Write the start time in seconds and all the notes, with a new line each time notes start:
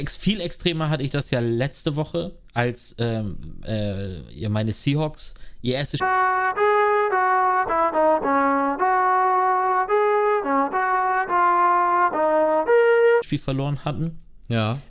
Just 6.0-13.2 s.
6.00 F#4
6.56 G#4
7.11 F#4
7.68 E4
7.93 D#4
8.23 C#4
8.78 F#4
9.88 G#4
10.43 C#4
10.72 F#4
11.28 F4
12.13 D#4
12.66 A#4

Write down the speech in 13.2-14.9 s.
Spiel verloren hatten. Ja.